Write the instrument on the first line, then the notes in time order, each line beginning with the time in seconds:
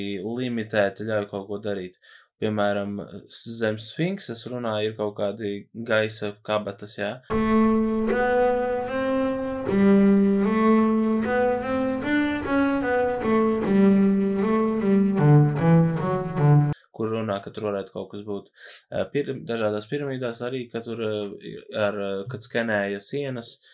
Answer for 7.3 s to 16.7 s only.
double bass
7.30 A3
8.10 B3
8.87 C4
9.69 G3
10.45 A3
11.24 B3
11.62 C4
12.03 D4
12.45 C#4
12.82 B3
13.23 A3
13.64 G3
14.42 A3
14.80 G3
15.18 D3
15.59 E3
15.99 F#3
16.38 D3